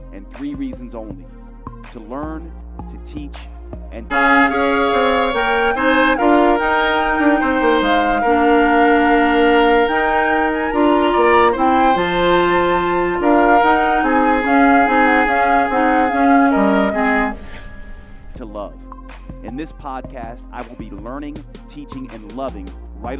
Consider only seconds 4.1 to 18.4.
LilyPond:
<<
  \new Staff \with { instrumentName = "flute" } { \time 4/4 \tempo 4 = 145 f''2. g''4 | gis''4 f''4 g''2~ | g''4 f''2.~ | f''2 g''4. gis''8 |
ais''2 g''4 a''4~ | a''2 f''4 fis''4 | gis''4 f''4 gis''8 fis''8 f''4 | fis''4 f''4 dis''2 | }
  \new Staff \with { instrumentName = "oboe" } { \time 4/4 gis'4 cis''2. | c''4 ais'2. | c''2 ais'2~ | ais'1~ |
ais'4 d''4 c''2~ | c''2 ais'2 | gis'1~ | gis'2 ais'4 gis'4 | }
  \new Staff \with { instrumentName = "clarinet" } { \time 4/4 cis'4 gis'2 ais'4 | dis'4 f'4 dis'2~ | dis'2 d'2~ | d'2 dis'2 |
f'2 e'4 f'4~ | f'2. dis'4~ | dis'4 cis'4 dis'4 cis'4 | dis'4 cis'2 c'4 | }
  \new Staff \with { instrumentName = "bassoon" } { \time 4/4 cis4 cis'4 c'4 ais4 | c'4 d'4 dis'4. d'8 | c'8 ais8 gis4 ais2~ | ais2 dis'2 |
d'4 ais4 c'4 f4~ | f2 d'4 dis'4 | c'4 cis'4 c'4 cis'4 | c'4 cis'4 g4 gis4 | }
>>